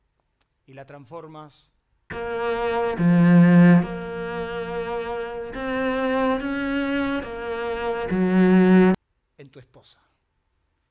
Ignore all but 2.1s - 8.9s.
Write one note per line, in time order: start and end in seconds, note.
2.11 2.97 A#3
2.98 3.82 F3
3.82 5.53 A#3
5.54 6.40 C4
6.40 7.22 C#4
7.22 8.08 A#3
8.10 8.95 F#3